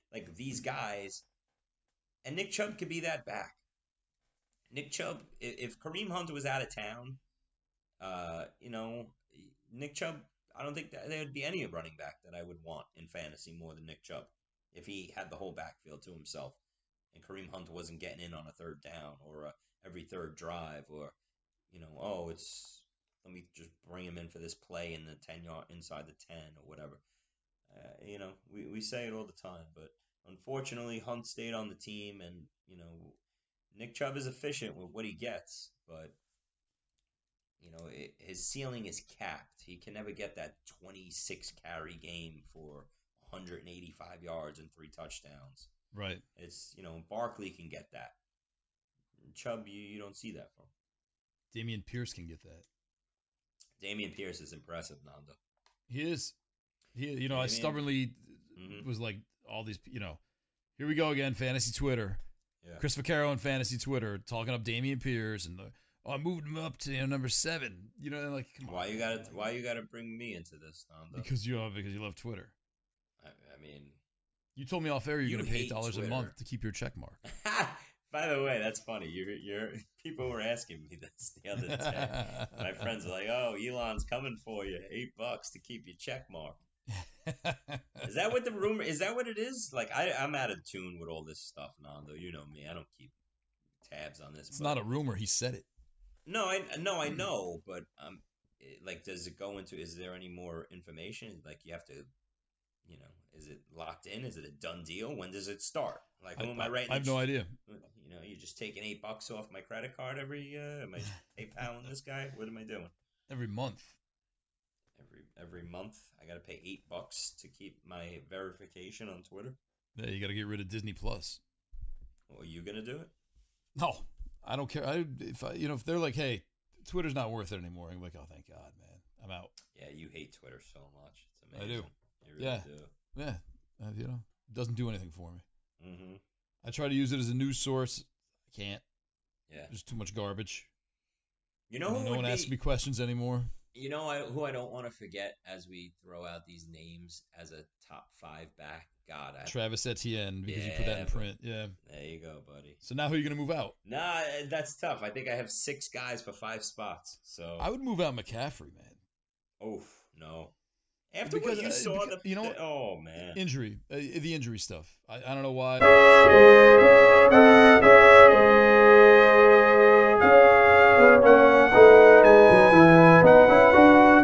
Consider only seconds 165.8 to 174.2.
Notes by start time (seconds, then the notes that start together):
165.80 C#4 G#4 C#5 E5
166.28 G#3 C5 D#5
166.77 C#4 C#5 E5
167.30 C4 A4 D#5 F#5
167.81 C#4 G#4 C#5 E5
168.29 G#3 C5 D#5
170.19 C#4 C#5 F5
170.97 B3
171.21 A#3 C#4 F#5
171.71 A3 D#4 B4
172.23 G#3 G#5
172.50 F#3
172.71 E3 E4
173.22 B3 D#4 F#5
173.48 C#4 E4
173.73 D4 F#4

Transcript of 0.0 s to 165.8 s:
Like these guys, and Nick Chubb could be that back. Nick Chubb, if Kareem Hunt was out of town, uh, you know, Nick Chubb, I don't think that there would be any running back that I would want in fantasy more than Nick Chubb if he had the whole backfield to himself, and Kareem Hunt wasn't getting in on a third down or a, every third drive, or you know, oh, it's let me just bring him in for this play in the ten yard inside the ten or whatever. Uh, you know, we, we say it all the time, but unfortunately, Hunt stayed on the team, and you know, Nick Chubb is efficient with what he gets, but you know, it, his ceiling is capped. He can never get that 26 carry game for 185 yards and three touchdowns. Right. It's you know, Barkley can get that. Chubb, you, you don't see that from. Dameon Pierce can get that. Dameon Pierce is impressive, Nando. He is. He, you know, I Damian- stubbornly Mhm. was like all these, you know, here we go again, fantasy Twitter. Yeah. Chris Vaccaro on fantasy Twitter talking up Dameon Pierce and the, oh, I moved him up to you know, number seven. You know, like come Why on, you gotta. Why you gotta bring me into this, Nando? Because you are because you love Twitter. I, I mean, You told me off air you're You going to pay dollars a month to keep your check mark. By the way, that's funny. You're, you're people were asking me this the other day. My friends are like, "Oh, Elon's coming for you. Eight bucks to keep your check mark." Is that what the rumor? Is that what it is? Like, I, I'm out of tune with all this stuff, Nando. You know me. I don't keep tabs on this. It's but- not a rumor. He said it. No, I no, I know, but um, like, does it go into? Is there any more information? Like, you have to, you know, is it locked in? Is it a done deal? When does it start? Like, who am I writing? I have no idea. You know, you're just taking eight bucks off my credit card every. Uh, am I PayPaling this guy? What am I doing? Every month. Every every month, I got to pay eight bucks to keep my verification on Twitter. Yeah, you got to get rid of Disney Plus. Well, are you gonna do it? No, I don't care. I if I, you know if they're like, hey, Twitter's not worth it anymore. I'm like, oh, thank God, man, I'm out. Yeah, you hate Twitter so much. It's amazing. I do. Really Yeah. do. Yeah, uh, you know, it doesn't do anything for me. Mm-hmm. I try to use it as a news source. I can't. Yeah. There's too much garbage. You know who no one be, asks me questions anymore. You know I, who I don't want to forget as we throw out these names as a top five back. God, I, Travis Etienne because you put that in print. Yeah. there you go, buddy. So now who are you going to move out? Nah, that's tough. I think I have six guys for five spots. So, I would move out McCaffrey, man. oh no. After Because, what you uh, saw, because- the you know the- oh man, Injury, uh, the injury stuff. I, I don't know why.